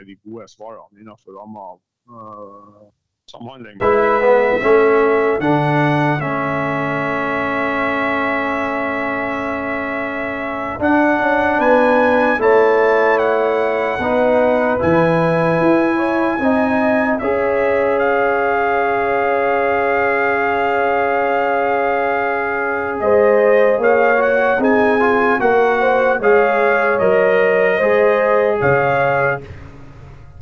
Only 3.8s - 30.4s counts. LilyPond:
<<
  \new Staff \with { instrumentName = "trumpet" } { \time 4/4 \tempo 4 = 75 e''2 fis''4 e''4~ | e''1~ | e''8. fis''4 gis''4 a''4 fis''16~ | fis''4.~ fis''16 gis''2~ gis''16~ |
gis''8. e''4 f''2~ f''16~ | f''1 | dis''4 f''8 fis''8 gis''4 fis''4 | f''4 dis''2 f''4 | }
  \new Staff \with { instrumentName = "horn" } { \time 4/4 b'4 a'2.~ | a'1~ | a'4.~ a'16 b'4 cis''4~ cis''16~ | cis''8. b'2~ b'8 cis''8 dis''16~ |
dis''8. cis''2.~ cis''16~ | cis''1 | c''4 cis''4 gis'4 ais'8 c''8 | cis''2 c''4 cis''4 | }
  \new Staff \with { instrumentName = "trombone" } { \time 4/4 e'8 b8 cis'4 d'4 cis'4~ | cis'1~ | cis'8. d'2 e'4~ e'16~ | e'8. dis'4 e'2 dis'16~ |
dis'8. gis'2.~ gis'16~ | gis'1~ | gis'4. fis'8 dis'8 f'8 fis'4 | gis'4 ais'4 gis'2 | }
  \new Staff \with { instrumentName = "tuba" } { \time 4/4 gis4 a4 d4 a4~ | a1~ | a8. d'8 cis'8 b4 a4~ a16~ | a8. b4 e4 e'4 c'16~ |
c'8. cis'2.~ cis'16~ | cis'1 | gis4 ais4 c'4 ais4 | gis4 fis4 gis4 cis4 | }
>>